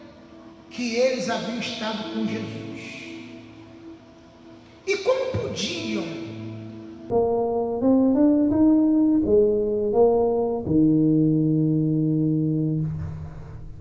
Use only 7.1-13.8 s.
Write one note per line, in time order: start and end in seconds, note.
7.10 7.81 A#3
7.81 8.14 C4
8.14 8.50 D4
8.50 9.21 D#4
9.25 9.92 G#3
9.92 10.64 A#3
10.66 12.80 D#3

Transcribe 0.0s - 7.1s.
que eles haviam estado com Jesus. E como podiam